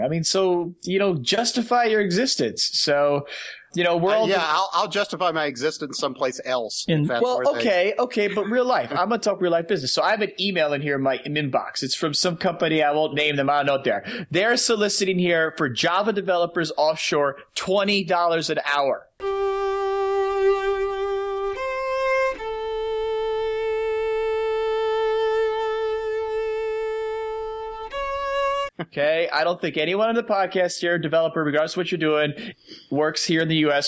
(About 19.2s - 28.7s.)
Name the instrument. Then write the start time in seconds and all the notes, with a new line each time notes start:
violin
19.20 G4
21.55 C5
22.38 A4
27.91 C#5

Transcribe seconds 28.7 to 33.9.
Okay, I don't think anyone on the podcast here, developer, regardless of what you're doing, works here in the U.S.